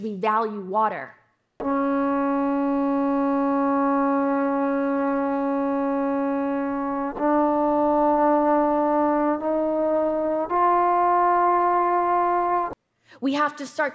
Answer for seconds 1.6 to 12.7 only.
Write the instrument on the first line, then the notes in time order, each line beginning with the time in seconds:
trombone
1.60 C#4
7.18 D4
9.39 D#4
10.49 F4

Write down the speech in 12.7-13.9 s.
We have to start